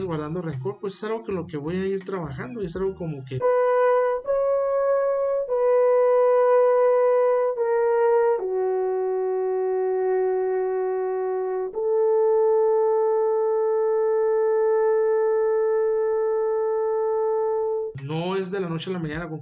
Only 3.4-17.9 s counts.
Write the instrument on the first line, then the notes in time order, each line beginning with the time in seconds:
horn
3.40 B4
4.24 C#5
5.48 B4
7.57 A#4
8.38 F#4
11.73 A4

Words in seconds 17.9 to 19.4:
no es de la noche a la mañana con